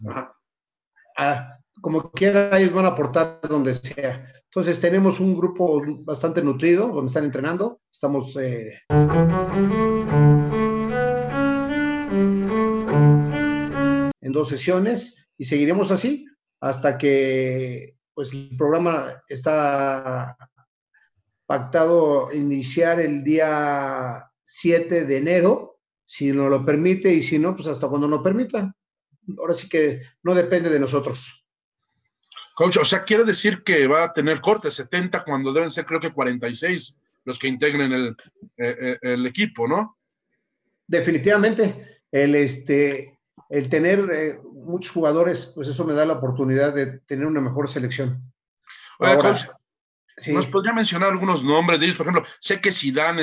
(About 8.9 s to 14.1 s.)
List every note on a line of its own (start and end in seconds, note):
8.90 9.09 D3
9.12 9.30 E3
9.30 9.50 F#3
9.52 9.70 G3
9.70 10.10 A3
10.11 10.51 D3
10.51 10.90 A3
10.90 11.30 B3
11.31 11.68 C#4
11.68 12.08 D4
12.08 12.48 G3
12.49 12.89 A3
12.91 13.31 D3
13.31 13.71 D4
13.73 14.11 C#4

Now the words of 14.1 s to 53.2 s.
en dos sesiones y seguiremos así hasta que pues, el programa está pactado iniciar el día 7 de enero, si nos lo permite, y si no, pues hasta cuando nos permita. Ahora sí que no depende de nosotros. Coach, o sea, quiere decir que va a tener cortes 70 cuando deben ser creo que 46 los que integren el, eh, el equipo, ¿no? Definitivamente, el, este, el tener eh, muchos jugadores, pues eso me da la oportunidad de tener una mejor selección. Oye, Ahora, coach, sí. ¿nos podría mencionar algunos nombres de ellos? Por ejemplo, sé que Zidane